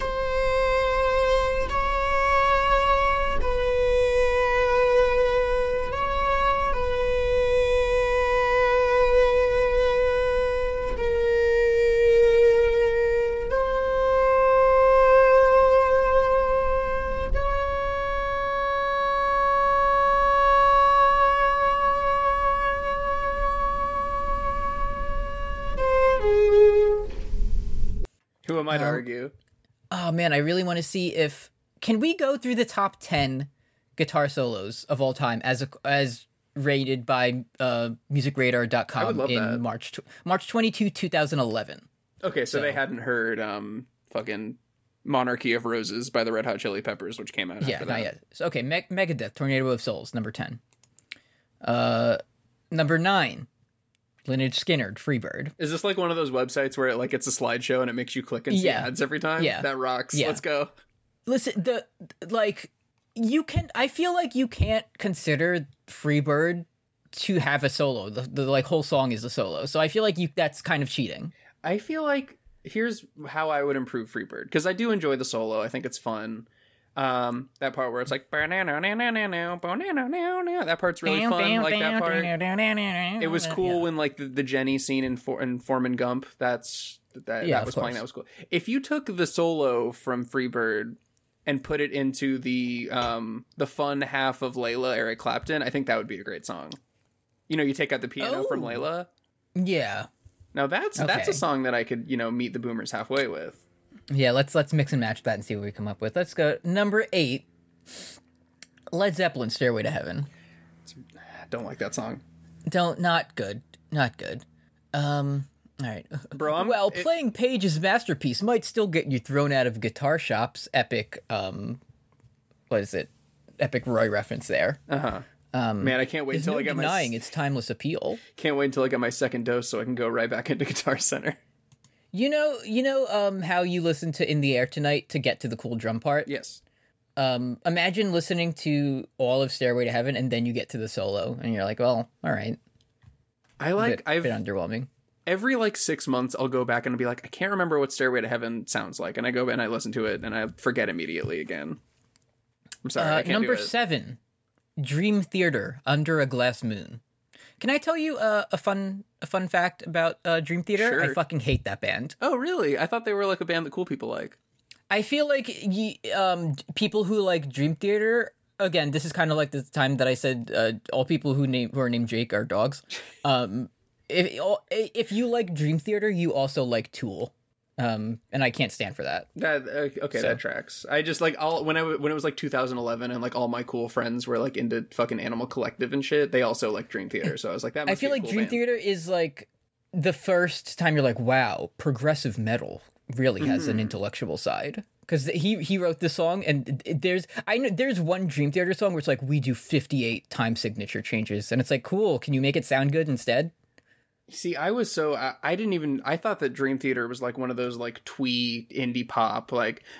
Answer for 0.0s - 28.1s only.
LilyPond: \new Staff \with { instrumentName = "viola" } { \time 4/4 \tempo 4 = 71 c''2 cis''2 | b'2. cis''4 | b'1~ | b'4 ais'2. |
c''1~ | c''8 cis''2.~ cis''8~ | cis''1~ | cis''2~ cis''8 c''8 gis'4 | }